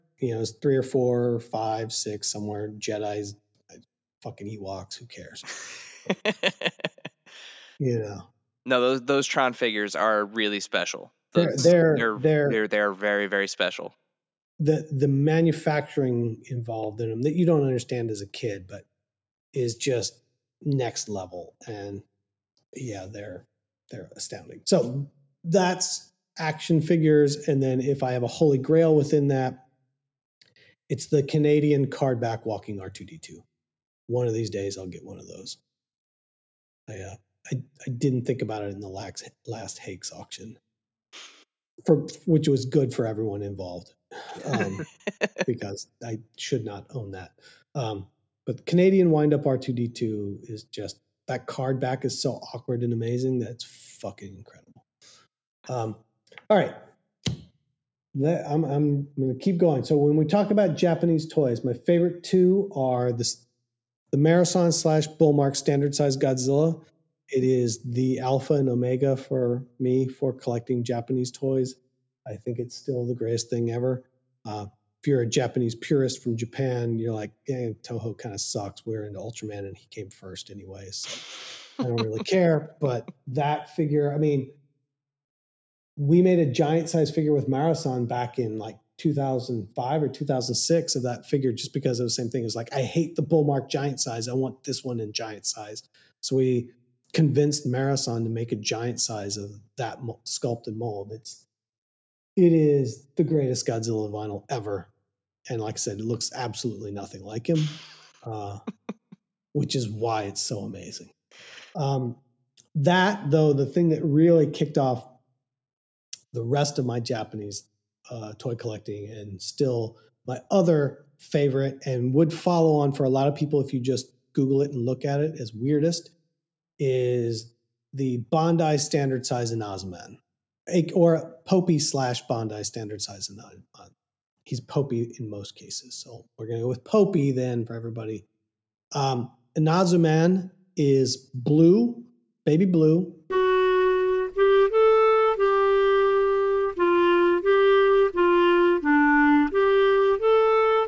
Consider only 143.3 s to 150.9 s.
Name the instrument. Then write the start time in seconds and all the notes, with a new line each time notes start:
clarinet
143.30 F#4
144.35 G4
144.69 A4
145.37 G4
146.76 F4
147.42 G4
148.13 F4
148.80 D4
149.51 G4
150.19 A4